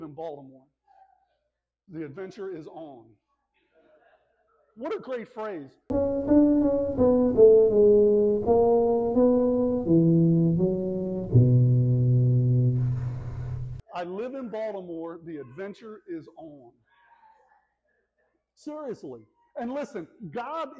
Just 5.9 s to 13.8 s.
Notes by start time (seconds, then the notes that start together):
5.90 C#4
6.27 D4
6.61 C#4
6.97 B3
7.35 A3
7.69 G#3
8.45 A#3
9.14 B3
9.86 E3
10.57 F#3
11.33 B2